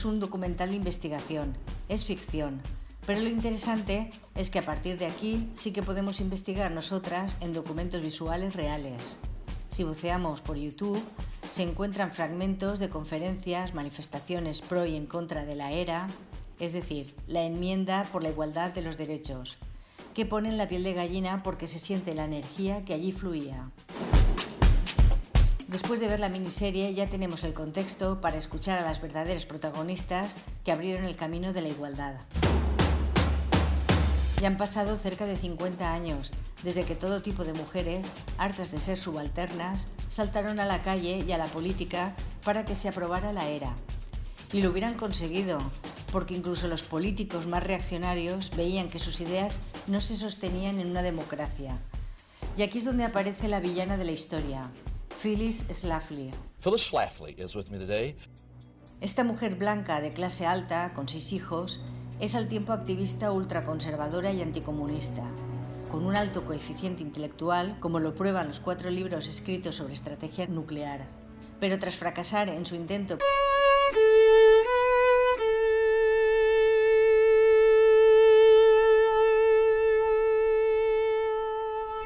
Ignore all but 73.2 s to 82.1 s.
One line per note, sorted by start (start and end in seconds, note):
73.20 73.92 C#5
73.94 74.65 A4
74.65 75.37 B4
75.38 82.05 A4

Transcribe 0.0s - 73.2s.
un documental de investigación, es ficción. Pero lo interesante es que a partir de aquí sí que podemos investigar nosotras en documentos visuales reales. Si buceamos por YouTube, se encuentran fragmentos de conferencias, manifestaciones pro y en contra de la ERA, es decir, la enmienda por la igualdad de los derechos, que ponen la piel de gallina porque se siente la energía que allí fluía. Después de ver la miniserie ya tenemos el contexto para escuchar a las verdaderas protagonistas que abrieron el camino de la igualdad. Ya han pasado cerca de 50 años desde que todo tipo de mujeres, hartas de ser subalternas, saltaron a la calle y a la política para que se aprobara la era. Y lo hubieran conseguido, porque incluso los políticos más reaccionarios veían que sus ideas no se sostenían en una democracia. Y aquí es donde aparece la villana de la historia, Phyllis Schlafly. Phyllis Schlafly is with me today. Esta mujer blanca de clase alta, con seis hijos, es al tiempo activista ultraconservadora y anticomunista. Con un alto coeficiente intelectual, como lo prueban los cuatro libros escritos sobre estrategia nuclear. Pero tras fracasar en su intento